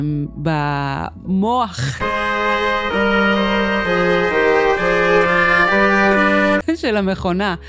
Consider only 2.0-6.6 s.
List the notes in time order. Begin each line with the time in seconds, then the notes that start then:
2.00 G#3 G#4 C5 D#5
2.90 G3 A#4
3.35 C5
3.84 F3 G#4
4.29 D#3 G4
4.76 F3 G#4 D5
5.24 F4
5.67 G3 G4 B4
6.14 D4